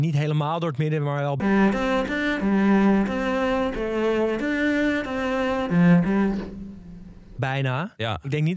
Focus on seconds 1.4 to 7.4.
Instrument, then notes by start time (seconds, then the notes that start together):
cello
1.40 G3
1.72 C4
2.08 D4
2.40 G3
3.06 C4
3.74 A3
4.39 D4
5.04 C4
5.69 F3
6.05 G3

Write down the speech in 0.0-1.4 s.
niet helemaal door het midden, maar wel